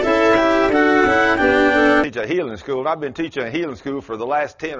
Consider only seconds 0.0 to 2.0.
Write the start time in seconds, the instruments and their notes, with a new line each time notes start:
0.00 tuba C#4, clarinet E4 E5, cello A4
0.37 cello G4
0.68 tuba D4, cello F#4, clarinet A4 F#5
1.05 tuba C#4, cello E4
1.36 tuba B3, cello D4, clarinet G4 G5
1.73 clarinet A4